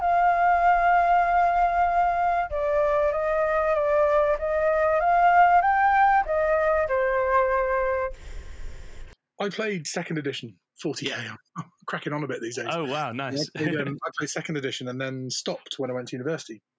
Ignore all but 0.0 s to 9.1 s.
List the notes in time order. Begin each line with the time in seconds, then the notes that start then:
0.00 F5
2.50 D5
3.12 D#5
3.74 D5
4.38 D#5
5.00 F5
5.61 G5
6.25 D#5
6.88 C5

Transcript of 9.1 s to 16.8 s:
I played second edition 40k. Yeah. I'm cracking on a bit these days. Oh wow, nice. I played, um, I played, second edition and then stopped when I went to university.